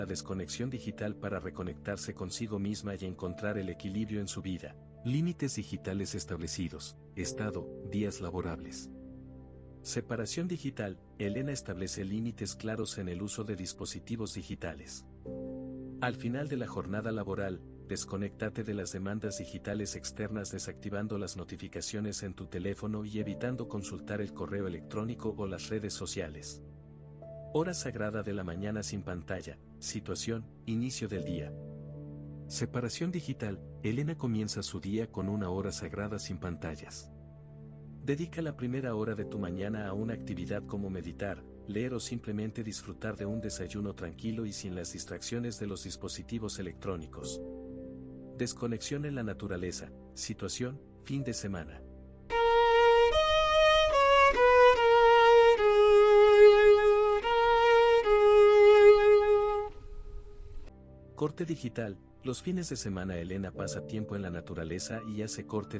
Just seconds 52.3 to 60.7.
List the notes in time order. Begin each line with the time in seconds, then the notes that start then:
52.30 A#4
53.11 D#5
53.92 C#5
54.35 B4
54.75 A#4
55.57 G#4
57.22 A#4
58.03 G#4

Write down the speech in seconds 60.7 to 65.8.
Corte digital, los fines de semana Elena pasa tiempo en la naturaleza y hace corte